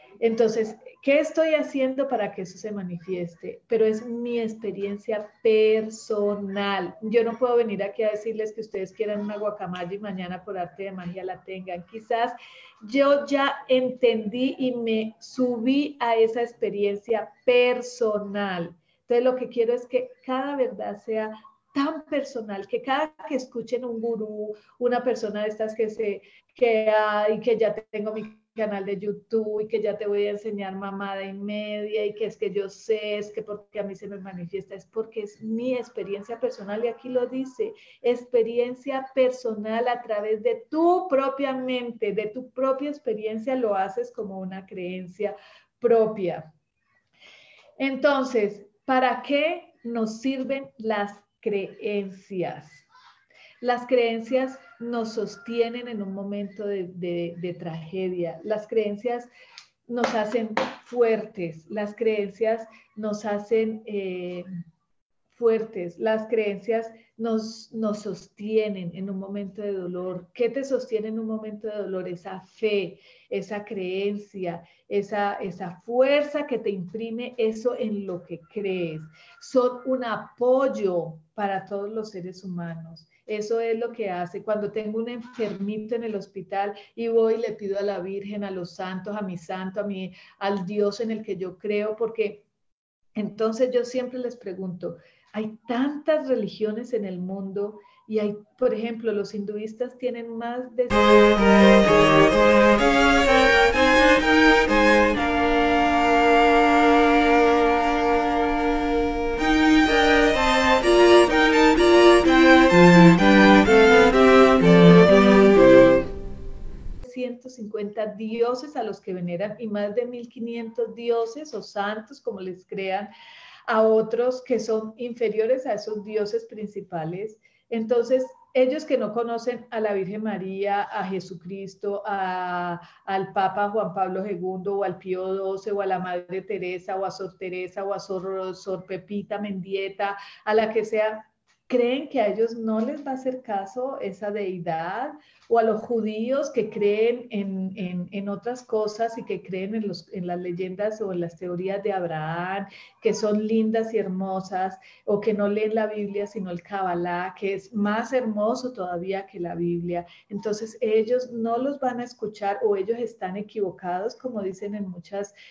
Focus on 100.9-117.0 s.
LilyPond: <<
  \new Staff \with { instrumentName = "violin" } { \time 4/4 \tempo 4 = 127 dis''1 | f''4 g''4 gis''4 g''4 | gis''4 f''2.~ | f''1~ |
f''2 g''2 | a''4 ais''4 g''8 a''8 ais''4 | g''4 a''4 g''4 f''4 | e''4 d''2 c''4 | }
  \new Staff \with { instrumentName = "violin" } { \time 4/4 c''4 ais'8 c''8 cis''4 c''4 | cis''2 c''4 ais'4 | c''4 ais'2.~ | ais'1~ |
ais'2. dis''4~ | dis''4 d''4 ais'4 d''4 | c''2 b'4 a'4 | g'4 a'4 g'2 | }
  \new Staff \with { instrumentName = "viola" } { \time 4/4 gis'4 ais'4 gis'8 g'8 gis'4~ | gis'4 ais'4 dis'2~ | dis'4 d'2.~ | d'1~ |
d'2 dis'4 ais'4 | c''4 f'4 dis'4 f'4 | e'4 f'8 e'8 d'4 c'4~ | c'4. b16 a16 b4 e'4 | }
  \new Staff \with { instrumentName = "cello" } { \time 4/4 gis4 g4 dis4 gis4 | cis'4 c'8 ais8 c'8 d'8 dis'4 | gis4 ais2.~ | ais1~ |
ais2 dis'4 d'4 | c'4 ais4 dis'4 ais4 | c'4 f4 g4 a8 b8 | c'4 f4 g4 c4 | }
>>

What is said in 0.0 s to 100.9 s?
Entonces, ¿qué estoy haciendo para que eso se manifieste? Pero es mi experiencia personal. Yo no puedo venir aquí a decirles que ustedes quieran una guacamaya y mañana por arte de magia la tengan. Quizás yo ya entendí y me subí a esa experiencia personal. Entonces, lo que quiero es que cada verdad sea tan personal que cada que escuchen un gurú, una persona de estas que se que hay que ya tengo mi canal de YouTube y que ya te voy a enseñar mamada y media y que es que yo sé, es que porque a mí se me manifiesta, es porque es mi experiencia personal y aquí lo dice, experiencia personal a través de tu propia mente, de tu propia experiencia lo haces como una creencia propia. Entonces, ¿para qué nos sirven las creencias? Las creencias nos sostienen en un momento de, tragedia. Las creencias nos hacen fuertes, las creencias nos hacen eh, fuertes, las creencias nos, nos sostienen en un momento de dolor. ¿Qué te sostiene en un momento de dolor? Esa fe, esa creencia, esa, esa fuerza que te imprime eso en lo que crees. Son un apoyo para todos los seres humanos. Eso es lo que hace. Cuando tengo un enfermito en el hospital y voy le pido a la Virgen, a los santos, a mi santo, a mi, al Dios en el que yo creo, porque entonces yo siempre les pregunto, hay tantas religiones en el mundo y hay, por ejemplo, los hinduistas tienen más de